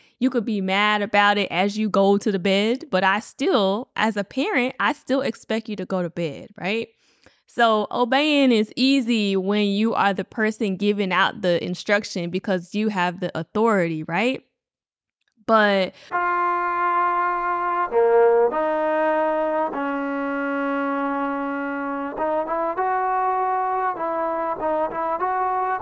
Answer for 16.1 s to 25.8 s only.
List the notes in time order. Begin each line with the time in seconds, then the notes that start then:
16.12 F4
17.90 A#3
18.50 D#4
19.73 C#4
22.17 D#4
22.46 E4
22.76 F#4
23.96 E4
24.60 D#4
24.90 E4
25.19 F#4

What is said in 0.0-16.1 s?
You could be mad about it as you go to the bed, but I still, as a parent, I still expect you to go to bed, right? So obeying is easy when you are the person giving out the instruction because you have the authority, right? But